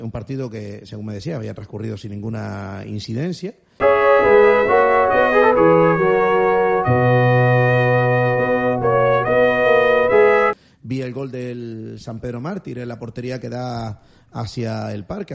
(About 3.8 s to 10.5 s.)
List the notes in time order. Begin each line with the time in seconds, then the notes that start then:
3.80 C#4 G#4 C#5 E5
4.22 G#3 B4
4.66 A#3 F#4 C#5
5.09 B3 D#5
5.32 G#4 B4
5.42 A4
5.55 E3 G#4 C#5
5.97 F#3 F#4 A#4
6.84 B2 B4 D#5
8.37 B3
8.80 A#3 C#5
9.23 B3 B4 D#5
9.65 A#3
10.09 G#3 G#4 E5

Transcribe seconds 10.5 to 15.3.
Vi el gol del San Pedro Mártir en la portería que da hacia el parque,